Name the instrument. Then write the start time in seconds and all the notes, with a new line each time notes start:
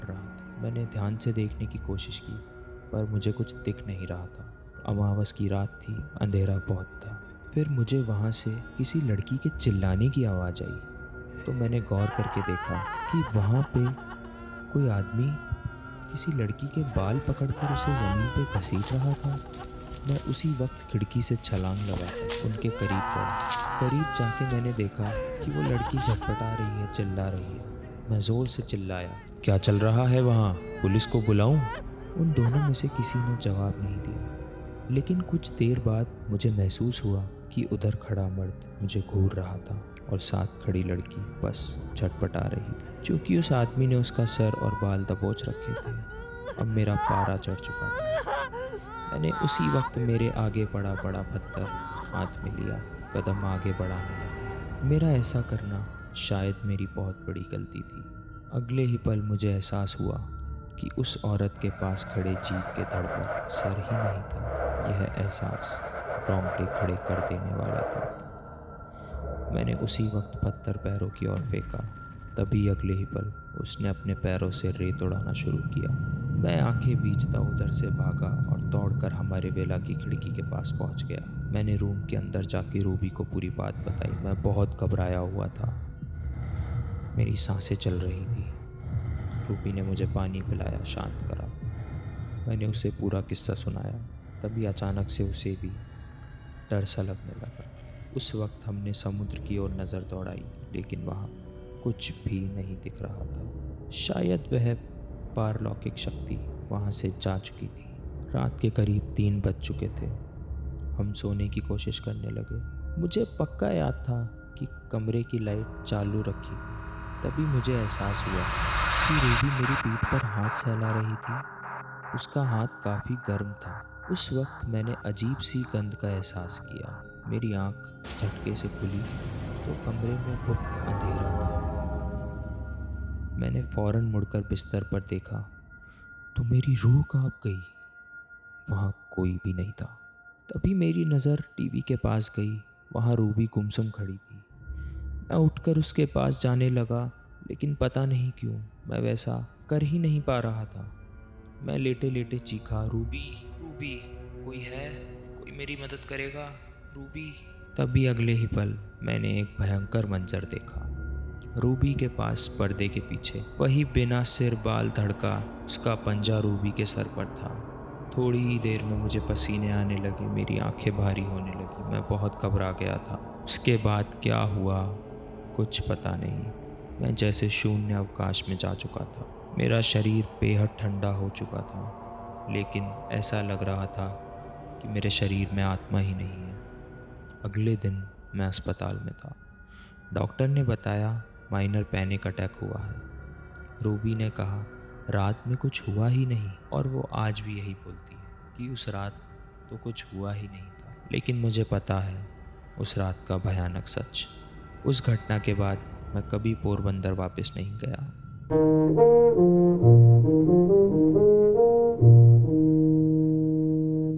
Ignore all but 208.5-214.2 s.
tuba
208.50 D#3
208.96 A#3
209.35 F3
209.81 A#2
210.23 D#3
210.47 F3
210.67 G3
210.90 D#3
211.14 G#3
211.54 A#3
212.00 A#2
212.43 D#3